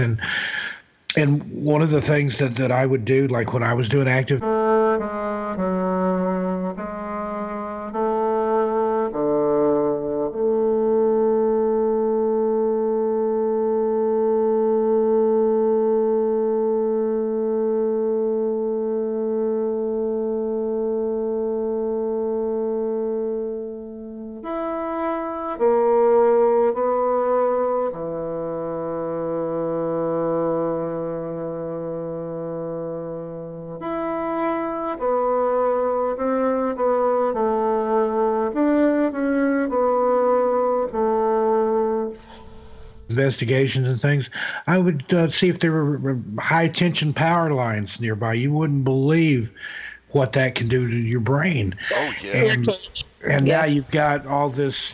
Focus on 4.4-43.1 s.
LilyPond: \new Staff \with { instrumentName = "bassoon" } { \time 4/4 \tempo 4 = 51 a8 gis8 fis4 gis4 a4 | d4 a2.~ | a1~ | a1~ |
a4 e'4 ais4 b4 | e1~ | e4 e'4 b4 c'8 b8 | a4 d'8 cis'8 b4 a4 | }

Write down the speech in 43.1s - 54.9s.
investigations and things, I would uh, see if there were high tension power lines nearby. You wouldn't believe what that can do to your brain. Oh yeah. And, and Yeah. now you've got all this.